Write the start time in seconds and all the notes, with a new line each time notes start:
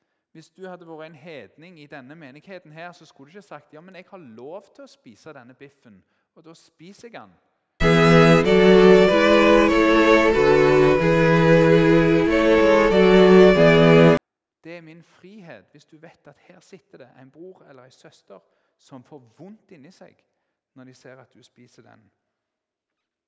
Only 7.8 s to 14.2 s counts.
7.80 E3 B3 G#4 E5
8.43 F#3 F#4 A4 D5
9.07 G#3 E4 B4
9.67 A3 A4 C#5
10.33 D3 F#4 B4
10.98 E3 E4 G#4
12.25 A3 A4 C#5
12.60 G#3
12.91 F#3 F#4 D5
13.54 E3 B3 G#4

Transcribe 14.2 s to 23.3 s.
Det er min frihet hvis du vet at her sitter det en bror eller en søster som får vondt inni seg når de ser at du spiser den.